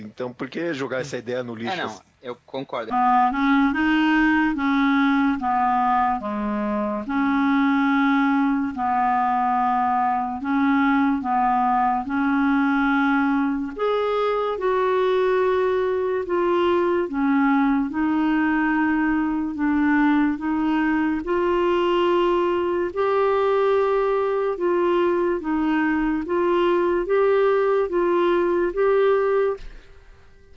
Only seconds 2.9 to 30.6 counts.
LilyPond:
\new Staff \with { instrumentName = "clarinet" } { \time 4/4 \tempo 4 = 72 b8 cis'8 dis'4 cis'4 b4 | gis4 cis'2 b4~ | b4 cis'4 b4 cis'4~ | cis'4 gis'4 fis'2 |
f'4 cis'4 dis'2 | d'4 dis'4 f'2 | g'2 f'4 dis'4 | f'4 g'4 f'4 g'4 | }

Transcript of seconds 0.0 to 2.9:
Então, por que jogar essa ideia no lixo? É, não, eu concordo.